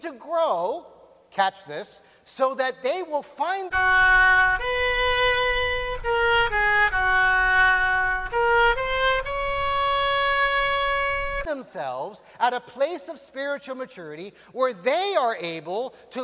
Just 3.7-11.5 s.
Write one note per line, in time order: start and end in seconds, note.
3.71 4.59 F#4
4.59 5.97 B4
6.03 6.50 A#4
6.50 6.91 G#4
6.91 8.29 F#4
8.32 8.76 A#4
8.76 9.22 C5
9.24 11.44 C#5